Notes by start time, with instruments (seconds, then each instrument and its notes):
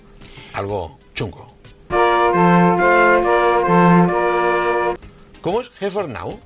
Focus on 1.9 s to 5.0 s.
1.90 cello A#3, saxophone F4 A#4, trumpet D5
2.32 cello F3, saxophone A4, trumpet C5
2.77 cello A3, saxophone C5, trumpet F5
3.22 cello A#3, saxophone A#4, trumpet D5
3.62 cello F3, saxophone A4, trumpet C5
4.07 cello A#3, saxophone A#4, trumpet D5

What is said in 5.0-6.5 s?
¿Cómo es GeForce Now?